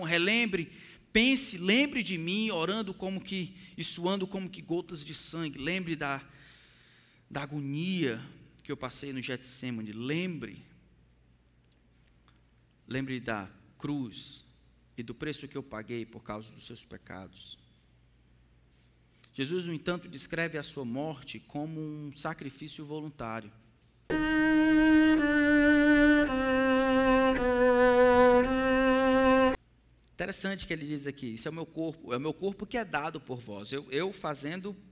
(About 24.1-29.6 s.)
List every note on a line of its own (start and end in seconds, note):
24.10 25.18 D#4
25.18 26.26 D4
26.26 27.35 C4
27.36 28.44 B3
28.44 29.53 C4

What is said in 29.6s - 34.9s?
Interessante que ele diz aqui: Isso é o meu corpo, é o meu corpo que é dado por vós, eu, eu fazendo